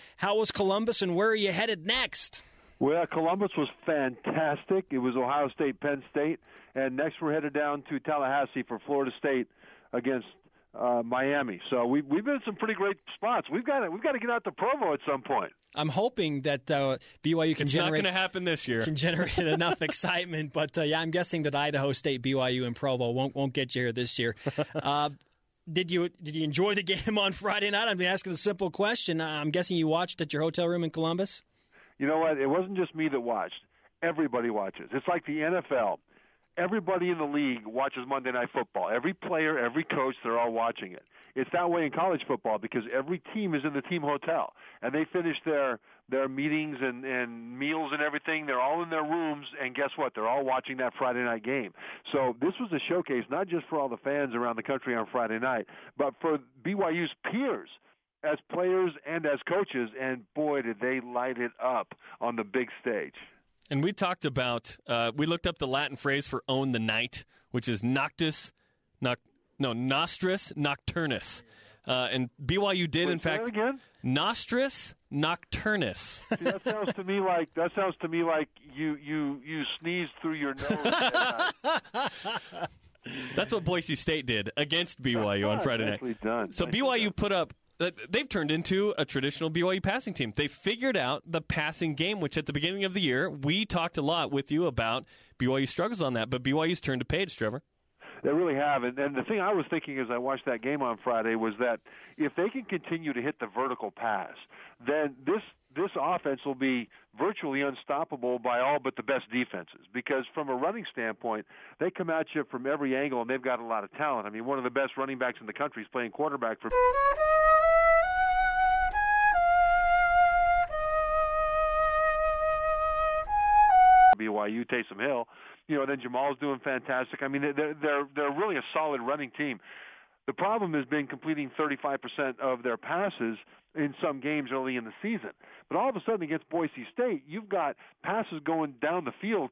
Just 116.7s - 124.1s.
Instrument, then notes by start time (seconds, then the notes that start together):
flute
116.71 B4
116.92 C#5
117.16 D#5
117.60 E5
118.02 F#5
118.93 G#5
119.33 F5
120.69 D#5
123.26 G#5
123.70 F#5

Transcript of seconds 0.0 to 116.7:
how was Columbus and where are you headed next? Well, Columbus was fantastic. It was Ohio State, Penn State, and next we're headed down to Tallahassee for Florida State against uh, Miami. So we, we've been in some pretty great spots. We've got to, we've got to get out to Provo at some point. I'm hoping that uh, BYU can It's not generate going to happen this year. can generate enough excitement, but uh, yeah, I'm guessing that Idaho State, BYU, and Provo won't won't get you here this year. Uh, did you did you enjoy the game on Friday night? I'm asking a simple question. I'm guessing you watched at your hotel room in Columbus. You know what? It wasn't just me that watched. Everybody watches. It's like the NFL. Everybody in the league watches Monday Night Football. Every player, every coach, they're all watching it. It's that way in college football because every team is in the team hotel and they finish their their meetings and and meals and everything. They're all in their rooms and guess what? They're all watching that Friday night game. So this was a showcase not just for all the fans around the country on Friday night, but for BYU's peers as players and as coaches, and boy, did they light it up on the big stage. And we talked about, uh, we looked up the Latin phrase for own the night, which is noctus, noc, no, nostris nocturnus. Uh, and BYU did, Wait, in fact, again? nostris nocturnus. See, that sounds to me like that sounds to me like you you you sneezed through your nose. That's what Boise State did against BYU on Friday night. Done. So Nicely BYU done. put up. uh, They've turned into a traditional BYU passing team. They figured out the passing game, which at the beginning of the year we talked a lot with you about BYU struggles on that, but BYU's turned a page, Trevor. They really have. And, and the thing I was thinking as I watched that game on Friday was that if they can continue to hit the vertical pass, then this this offense will be virtually unstoppable by all but the best defenses. Because from a running standpoint, they come at you from every angle, and they've got a lot of talent. I mean, one of the best running backs in the country is playing quarterback for